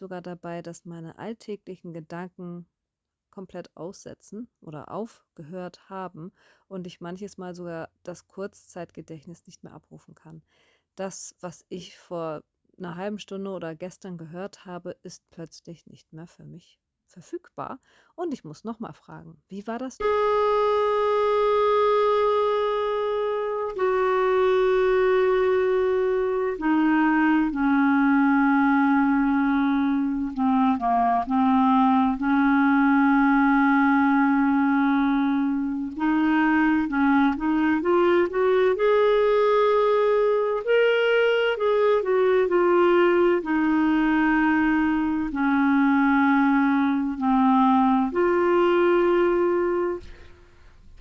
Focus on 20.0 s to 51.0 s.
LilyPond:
\new Staff \with { instrumentName = "clarinet" } { \time 4/4 \tempo 4 = 64 gis'1 | fis'2. dis'4 | cis'2. c'8 ais8 | c'4 cis'2.~ |
cis'4 dis'4 cis'8 dis'8 f'8 fis'8 | gis'2 ais'4 gis'8 fis'8 | f'4 dis'2 cis'4~ | cis'4 c'4 f'2 | }